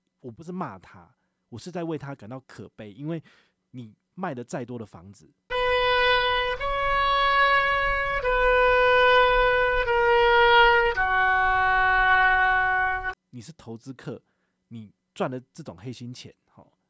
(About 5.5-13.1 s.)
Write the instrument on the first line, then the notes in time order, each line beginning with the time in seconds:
oboe
5.50 B4
6.59 C#5
8.23 B4
9.85 A#4
10.95 F#4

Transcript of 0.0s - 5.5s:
我不是骂他，我是在为他感到可悲，因为你卖的再多的房子，